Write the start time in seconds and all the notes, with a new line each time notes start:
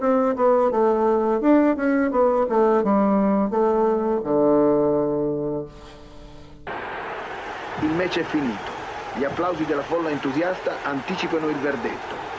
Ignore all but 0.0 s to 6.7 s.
0.00 C4
0.36 B3
0.71 A3
1.41 D4
1.76 C#4
2.10 B3
2.49 A3
2.83 G3
3.50 A3
4.24 D3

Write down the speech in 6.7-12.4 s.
Il match è finito. Gli applausi della folla entusiasta anticipano il verdetto.